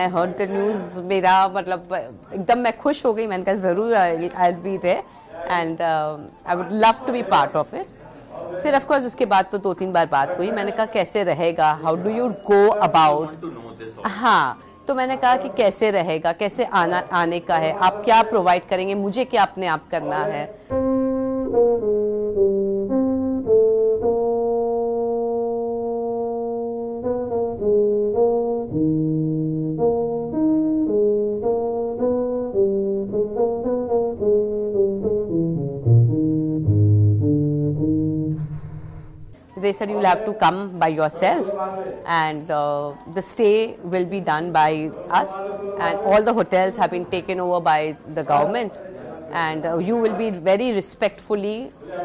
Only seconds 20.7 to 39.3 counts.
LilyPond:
\new Staff \with { instrumentName = "tuba" } { \time 4/4 \tempo 4 = 109 c'4. ais8 gis4 g4 | c'4 a4 ais2~ | ais2.~ ais8 b8 | ais8 gis4 ais4 dis4.~ |
dis8 ais4 dis'4 gis4 ais8~ | ais8 b4 g4 gis8 ais8 b8 | ais8 gis4 g8 gis8 e8 cis8 ais,8 | dis4 gis,4 d4 dis4 | }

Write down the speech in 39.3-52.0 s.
They sir you have to come by your and the stay will be done by us and all the hotels have been taken over by the government and you will be very respectfully